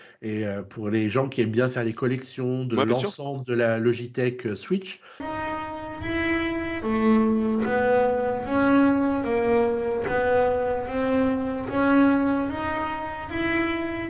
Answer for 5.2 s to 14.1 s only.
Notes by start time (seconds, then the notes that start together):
5.20 D#4
6.01 E4
6.82 A3
7.64 B3
8.45 C#4
9.24 A#3
10.07 B3
10.87 C4
11.69 C#4
12.49 D#4
13.29 E4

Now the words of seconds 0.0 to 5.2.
et euh, pour les gens qui aiment bien faire les collections de Ouais, l'ensemble de la Logitech euh, Switch,